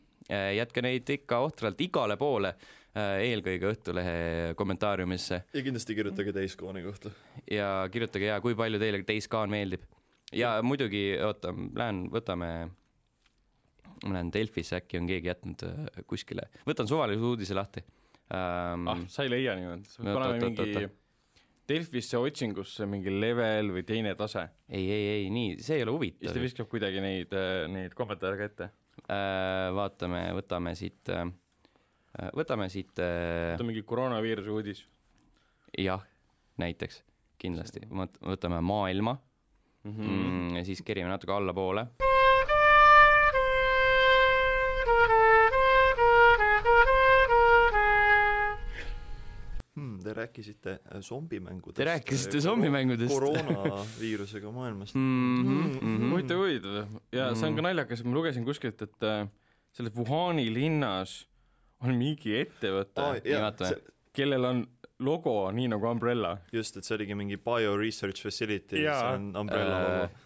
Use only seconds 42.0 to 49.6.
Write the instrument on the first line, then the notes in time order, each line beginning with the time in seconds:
oboe
42.00 C5
42.47 D5
43.33 C5
44.86 A#4
45.08 A4
45.51 C5
45.97 A#4
46.38 G#4
46.64 A#4
46.85 C5
47.28 A#4
47.71 G#4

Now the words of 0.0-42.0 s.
Äh, jätke neid ikka ohtralt igale poole, äh, eelkõige Õhtulehe kommentaariumisse. ja kindlasti kirjutage Days Gone'i kohta. ja kirjutage ja kui palju teile Days Gone meeldib. ja muidugi, oota, lähen, võtame ma näen Delfisse äkki on keegi jätnud äh, kuskile, võtan suvalise uudise lahti ähm, ah, sa ei leia niimoodi, sa pead Oot, oot, mingi Delfisse otsingusse mingi level või teine tase ei, ei, ei, nii, see ei ole siis huvitav ta. viskab kuidagi neid, neid kommentaare ka ette. Äh, vaatame, võtame siit, võtame siit, ta on mingi koroonaviiruse uudis. jah, näiteks, kindlasti, võtame maailma Mhm. mm,, siis kerime natuke allapoole.